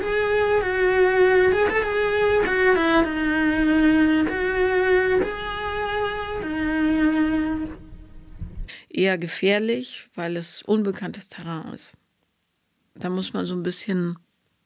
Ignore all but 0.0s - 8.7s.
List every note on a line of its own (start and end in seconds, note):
0.00 0.61 G#4
0.61 1.52 F#4
1.52 1.67 G#4
1.69 1.82 A4
1.82 2.44 G#4
2.46 2.75 F#4
2.75 3.03 E4
3.03 4.26 D#4
4.28 5.20 F#4
5.22 6.42 G#4
6.42 7.64 D#4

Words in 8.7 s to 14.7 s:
eher gefährlich, weil es unbekanntes Terrain ist da muss man so ein bisschen